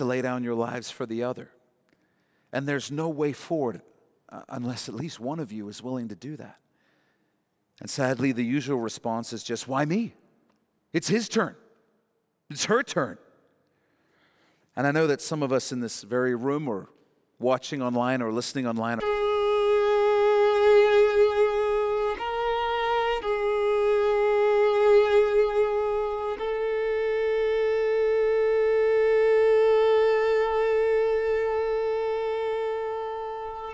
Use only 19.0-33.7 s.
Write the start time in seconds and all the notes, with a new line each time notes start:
19.00 G#4
22.18 A#4
23.21 G#4
26.38 A4